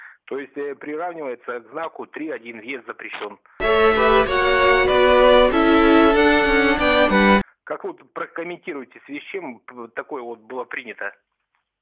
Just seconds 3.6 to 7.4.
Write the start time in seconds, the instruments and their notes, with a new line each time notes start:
3.60 cello A3, viola A4, violin C#5 E5
3.95 viola G4, violin B4
4.25 cello A#3, viola F#4, violin C#5 F#5
4.86 cello B3, violin B4 D5
5.51 cello C#4, viola E4, violin A4 E5
6.12 viola D4, cello D4, violin F#5
6.45 cello C#4
6.78 cello B3, violin D5 G5
7.09 cello G3, violin B4 F#5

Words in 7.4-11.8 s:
Как вы прокомментируете, в связи с чем такое вот было принято?